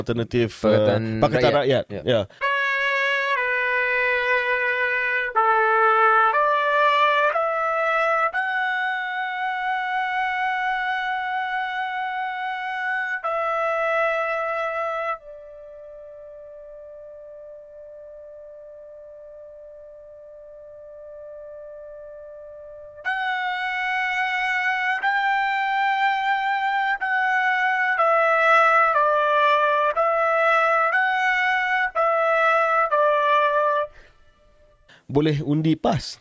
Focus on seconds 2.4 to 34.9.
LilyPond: \new Staff \with { instrumentName = "trumpet" } { \time 4/4 \tempo 4 = 61 cis''4 b'2 a'4 | d''4 e''4 fis''2~ | fis''2. e''4~ | e''4 d''2.~ |
d''1~ | d''4 fis''2 g''4~ | g''4 fis''4 e''4 d''4 | e''4 fis''4 e''4 d''4 | }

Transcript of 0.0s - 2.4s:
alternatif Pakatan uh, Pakatan Rakyat. Rakyat. Ya. Ya.